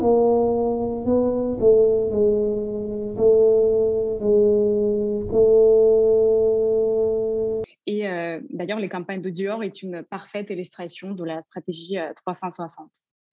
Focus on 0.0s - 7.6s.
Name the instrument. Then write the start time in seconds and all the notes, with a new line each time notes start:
tuba
0.00 A#3
1.05 B3
1.59 A3
2.11 G#3
3.17 A3
4.20 G#3
5.32 A3